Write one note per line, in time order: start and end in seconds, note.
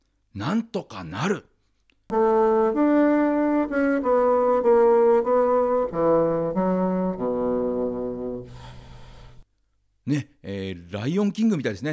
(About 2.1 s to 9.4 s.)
2.10 2.73 A3
2.73 3.68 D4
3.70 4.01 C#4
4.02 4.62 B3
4.62 5.23 A#3
5.23 5.86 B3
5.92 6.54 E3
6.54 7.16 F#3
7.16 8.42 B2